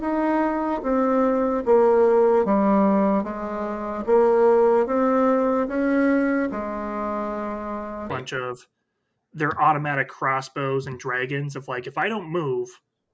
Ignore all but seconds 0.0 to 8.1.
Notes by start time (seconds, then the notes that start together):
0.00 D#4
0.82 C4
1.65 A#3
2.45 G3
3.23 G#3
4.06 A#3
4.86 C4
5.68 C#4
6.51 G#3